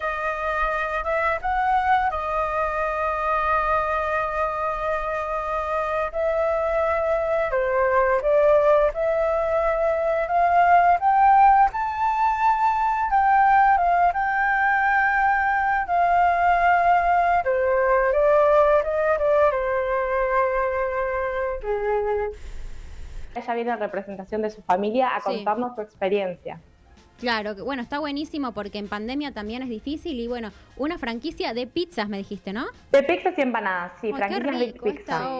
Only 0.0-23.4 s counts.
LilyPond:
\new Staff \with { instrumentName = "flute" } { \time 4/4 \tempo 4 = 86 dis''4. e''8 fis''4 dis''4~ | dis''1~ | dis''8. e''2 c''4 d''16~ | d''8. e''2 f''4 g''16~ |
g''8. a''2 g''4 f''16~ | f''16 g''2~ g''8 f''4~ f''16~ | f''4 c''4 d''4 dis''8 d''8 | c''2. gis'4 | }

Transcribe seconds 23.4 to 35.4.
Ella viene en representación de su familia a Sí. contarnos su experiencia. Claro, que bueno, está buenísimo porque en pandemia también es difícil y bueno, una franquicia de pizzas me dijiste, ¿no? De pizzas y empanadas, sí, Ay, qué franquicias Big rico esta Pizza.